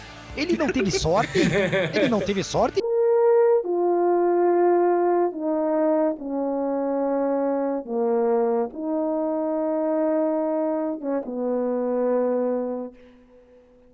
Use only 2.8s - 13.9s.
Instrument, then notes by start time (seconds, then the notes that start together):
horn
2.80 A#4
3.63 F4
5.32 D#4
6.18 C#4
7.85 A#3
8.73 D#4
11.00 C#4
11.25 B3